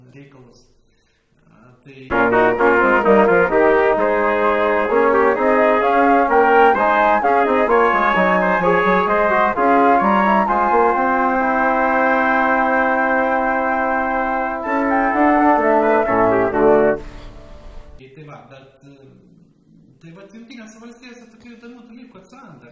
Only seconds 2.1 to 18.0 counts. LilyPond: <<
  \new Staff \with { instrumentName = "flute" } { \time 4/4 \tempo 4 = 129 ais'1 | c''2 cis''4 dis''4 | f''4 g''4 gis''4 f''8 dis''8 | gis''2. dis''4 |
f''4 ais''4 gis''4 g''4~ | g''1~ | g''2. a''8 g''8 | fis''4 e''2 d''4 | }
  \new Staff \with { instrumentName = "trumpet" } { \time 4/4 f'8 fis'8 f'4 dis'8 f'8 g'4 | gis'2~ gis'8 g'8 gis'4~ | gis'4 ais'4 c''4 gis'4 | cis''4. c''8 cis''4 c''4 |
gis'4 cis''4 c''2~ | c''1~ | c''2. a'4~ | a'4. b'8 a'8 g'8 fis'4 | }
  \new Staff \with { instrumentName = "trombone" } { \time 4/4 cis'8 dis'8 cis'8 c'8 ais4 dis'4~ | dis'2 cis'4 dis'4 | cis'2 dis'4 cis'8 dis'8 | f'4 dis'4 gis'4. fis'8 |
f'4. e'8 f'2 | e'1~ | e'1~ | e'8 d'4. cis'4 a4 | }
  \new Staff \with { instrumentName = "bassoon" } { \time 4/4 ais,4 ais8 gis8 g8 f8 dis4 | gis2 ais4 c'4 | cis'4 ais4 gis4 cis'8 c'8 | ais8 gis8 fis4 f8 fis8 gis4 |
cis'4 g4 gis8 ais8 c'4~ | c'1~ | c'2. cis'4 | d'4 a4 a,4 d4 | }
>>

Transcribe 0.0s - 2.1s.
reikalus. Tai,